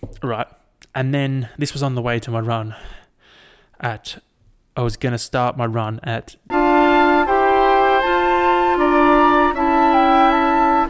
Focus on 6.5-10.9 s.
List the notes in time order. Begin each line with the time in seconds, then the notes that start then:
6.50 D4 F4 F5 A5
7.25 E4 G4 C5 G5
8.01 F4 A5
8.76 D4 D5 A#5
9.52 C#4 E4 E5 A5
9.92 G5
10.30 A5